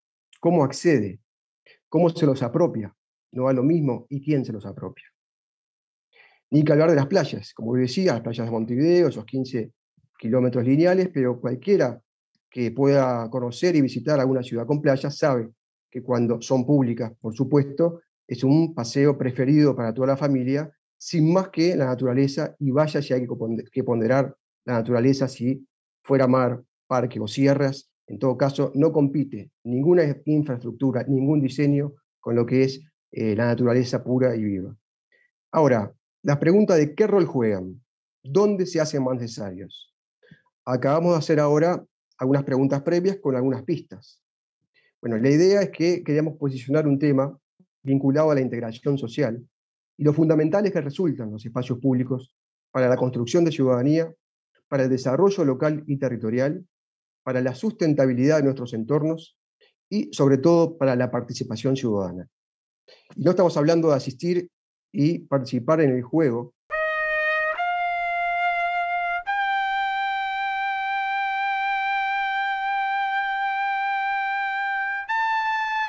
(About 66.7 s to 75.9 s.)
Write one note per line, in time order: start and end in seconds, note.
66.70 67.53 D#5
67.56 69.23 F5
69.26 75.08 G5
75.08 75.89 A5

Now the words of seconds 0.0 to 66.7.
cómo accede, cómo se los apropia, no va lo mismo y quién se los apropia. Ni que hablar de las playas, como decía, las playas de Montevideo, esos 15 kilómetros lineales, pero cualquiera que pueda conocer y visitar alguna ciudad con playas sabe que cuando son públicas, por supuesto, es un paseo preferido para toda la familia, sin más que la naturaleza, y vaya si hay que ponderar la naturaleza si fuera mar, parque o sierras, en todo caso, no compite ninguna infraestructura, ningún diseño con lo que es eh, la naturaleza pura y viva. Ahora, las preguntas de qué rol juegan, dónde se hacen más necesarios. Acabamos de hacer ahora algunas preguntas previas con algunas pistas. Bueno, la idea es que queríamos posicionar un tema vinculado a la integración social y lo fundamentales que resultan los espacios públicos para la construcción de ciudadanía, para el desarrollo local y territorial, para la sustentabilidad de nuestros entornos y sobre todo para la participación ciudadana. Y no estamos hablando de asistir y participar en el juego